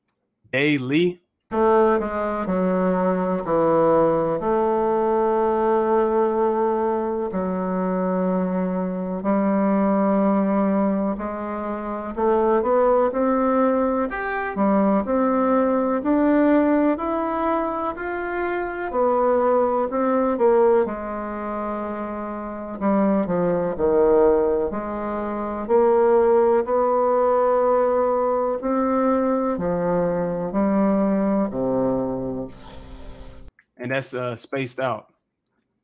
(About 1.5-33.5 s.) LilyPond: \new Staff \with { instrumentName = "bassoon" } { \time 4/4 \tempo 4 = 62 a8 gis8 fis4 e4 a4~ | a2 fis2 | g2 gis4 a8 b8 | c'4 g'8 g8 c'4 d'4 |
e'4 f'4 b4 c'8 ais8 | gis2 g8 f8 dis4 | gis4 ais4 b2 | c'4 f4 g4 c4 | }